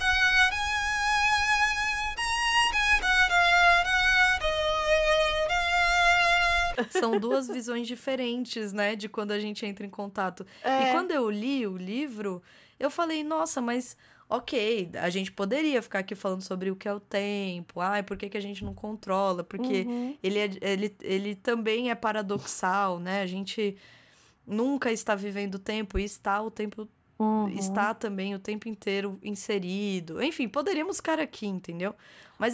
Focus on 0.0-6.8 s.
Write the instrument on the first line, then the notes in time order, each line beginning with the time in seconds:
violin
0.00 F#5
0.51 G#5
2.16 A#5
2.72 G#5
3.02 F#5
3.29 F5
3.84 F#5
4.40 D#5
5.48 F5